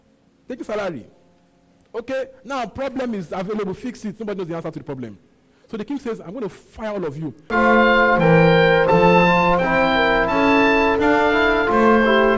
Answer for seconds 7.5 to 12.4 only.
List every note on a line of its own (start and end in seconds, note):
7.50 8.17 A3
7.50 8.20 F4
7.50 9.94 C5
7.50 8.19 F5
8.17 8.87 E3
8.17 8.88 A#4
8.17 8.87 G5
8.87 9.57 F3
8.87 9.23 A4
8.87 9.57 A5
9.25 9.60 F4
9.57 10.27 C4
9.57 10.99 E4
9.57 10.27 G5
9.94 10.29 A#4
10.27 10.97 C#4
10.27 12.05 A4
10.27 10.97 A5
10.98 11.68 D4
10.98 11.32 D4
10.98 11.70 F5
11.32 11.66 E4
11.66 12.37 A3
11.66 12.01 F4
11.66 12.37 C5
12.05 12.37 E4
12.05 12.37 G4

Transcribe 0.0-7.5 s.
Take your salary. Okay, now problem is available. Fix it. Nobody knows the answer to the problem. So the king says, I'm going to fire all of you.